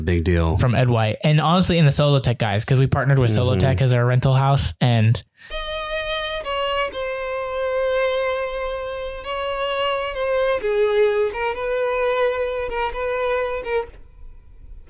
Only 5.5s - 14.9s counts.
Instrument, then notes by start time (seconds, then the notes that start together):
violin
5.50 D#5
6.43 C#5
6.92 C5
9.23 C#5
10.14 C5
10.61 G#4
11.33 A#4
11.54 B4
12.69 A#4
12.92 B4
13.64 A#4